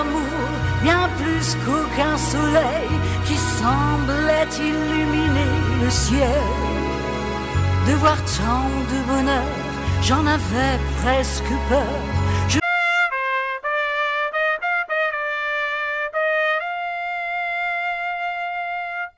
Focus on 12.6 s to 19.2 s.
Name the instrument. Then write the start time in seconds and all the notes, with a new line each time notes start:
trumpet
12.61 F5
13.10 C5
13.63 D5
14.32 D#5
14.61 F5
14.88 D#5
15.11 D5
16.13 D#5
16.60 F5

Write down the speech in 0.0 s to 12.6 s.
amour bien plus qu'aucun soleil qui semblait illuminer le ciel. De voir tant de bonheur, j'en avais presque peur. Je